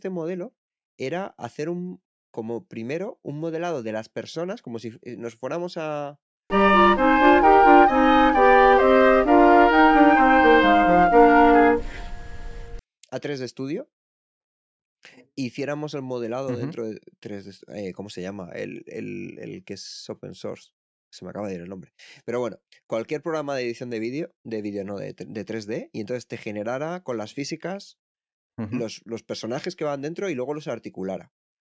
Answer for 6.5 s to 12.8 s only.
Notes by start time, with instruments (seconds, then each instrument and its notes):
6.50 bassoon G3, clarinet G4, oboe D5, flute A#5
6.73 clarinet F4
6.96 bassoon C4, clarinet D#4, oboe C5, flute G#5
7.19 bassoon D4, clarinet F4
7.41 bassoon D#4, clarinet G4, oboe A#4, flute G5
7.63 bassoon D4, clarinet F4
7.86 bassoon C4, clarinet D#4, oboe D#5, flute G#5
8.33 bassoon B3, clarinet G4, oboe D5, flute G5
8.77 bassoon C4, oboe C5, flute D#5
9.24 bassoon D4, clarinet F4, oboe A#4, flute F5
9.70 bassoon D#4, clarinet D#4, flute G5
9.93 bassoon D4
10.15 bassoon C4, oboe C5
10.42 bassoon A#3
10.61 bassoon G#3, flute F5
10.86 bassoon F3
11.10 bassoon A#3, clarinet D4, oboe A#4
11.53 oboe G#4